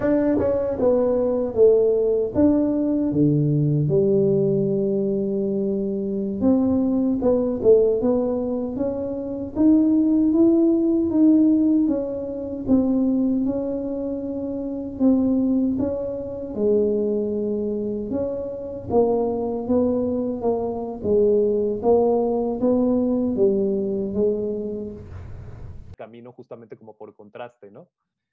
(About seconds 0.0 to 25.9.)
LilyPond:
\new Staff \with { instrumentName = "tuba" } { \time 4/4 \tempo 4 = 77 d'8 cis'8 b4 a4 d'4 | d4 g2.~ | g16 c'4 b8 a8 b4 cis'8.~ | cis'16 dis'4 e'4 dis'4 cis'8.~ |
cis'16 c'4 cis'2 c'8.~ | c'16 cis'4 gis2 cis'8.~ | cis'16 ais4 b4 ais8. gis4 | ais4 b4 g4 gis4 | }